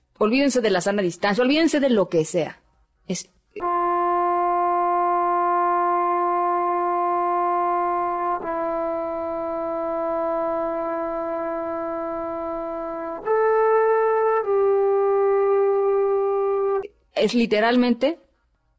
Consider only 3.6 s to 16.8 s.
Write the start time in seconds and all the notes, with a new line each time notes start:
3.60 F4
8.42 E4
13.25 A4
14.43 G4